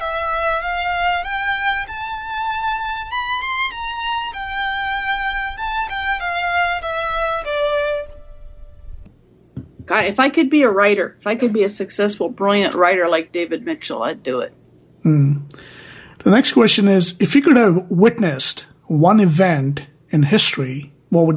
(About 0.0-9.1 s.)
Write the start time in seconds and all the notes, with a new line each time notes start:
0.00 E5
0.62 F5
1.23 G5
1.87 A5
3.11 B5
3.41 C6
3.71 A#5
4.33 G5
5.57 A5
5.89 G5
6.19 F5
6.82 E5
7.44 D5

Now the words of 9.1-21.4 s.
God, if I could be a writer, if I could be a successful, brilliant writer like David Mitchell, I'd do it. Hmm. The next question is if you could have witnessed one event in history, what would